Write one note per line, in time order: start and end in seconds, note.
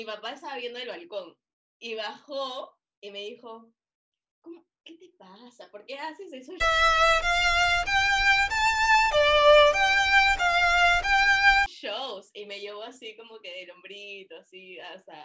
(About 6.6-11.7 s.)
6.60 7.22 E5
7.22 7.85 F5
7.86 8.49 G5
8.49 9.11 A5
9.11 9.73 D5
9.73 10.36 G5
10.38 11.02 F5
11.03 11.66 G5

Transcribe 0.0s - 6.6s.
papá estaba viendo el balcón. Y bajó y me dijo. ¿Qué te pasa? ¿Por qué haces esos